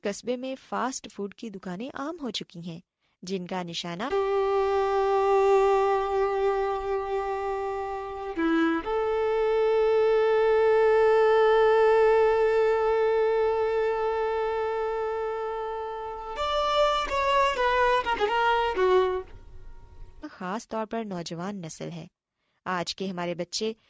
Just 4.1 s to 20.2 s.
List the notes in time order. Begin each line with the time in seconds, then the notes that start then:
4.10 G4
8.35 E4
8.84 A4
16.36 D5
17.09 C#5
17.56 B4
18.04 A#4
18.19 G#4
18.28 A#4
18.76 F#4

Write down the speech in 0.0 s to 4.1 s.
قصبے میں فاسٹ فوڈ کی دکانیں عام ہو چکی ہیں۔ جن کا نشانہ